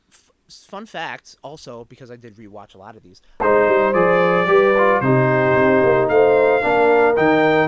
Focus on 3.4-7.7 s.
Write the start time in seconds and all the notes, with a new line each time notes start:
3.40 G#3 D#4 C5
3.67 G3
3.93 F3 G#4 D5
4.46 G3 G4 B4
4.78 F4
5.00 C3 D#4 G4 C5
5.55 C4
5.83 A#3
6.08 A3 C5 F5
6.61 A#3 D4 A#4
7.16 D#3 D#4 G5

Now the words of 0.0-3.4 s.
F- fun fact, also, because I did rewatch a lot of these,